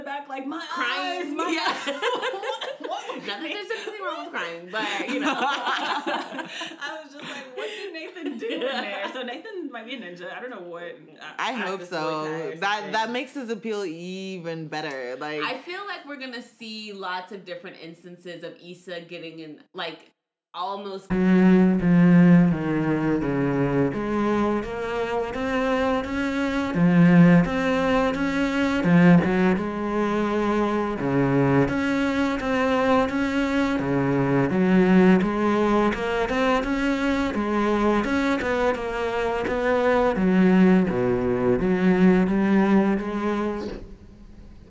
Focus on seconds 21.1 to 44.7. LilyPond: \new Staff \with { instrumentName = "cello" } { \time 4/4 \tempo 4 = 85 fis4 f4 dis4 cis4 | gis4 ais4 c'4 cis'4 | f4 c'4 cis'4 f8 fis8 | gis2 cis4 cis'4 |
c'4 cis'4 cis4 fis4 | gis4 ais8 c'8 cis'4 gis4 | cis'8 b8 ais4 b4 fis4 | b,4 fis4 g4 gis4 | }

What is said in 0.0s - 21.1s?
back like my crying, eyes, my yeah. what, what Not that there's anything wrong with crying, but you know, I was just like, what did Nathan do in there? So Nathan might be a ninja. I don't know what. I hope so. boy tie or That that makes his appeal even better. Like I feel like we're gonna see lots of different instances of Issa getting in, like almost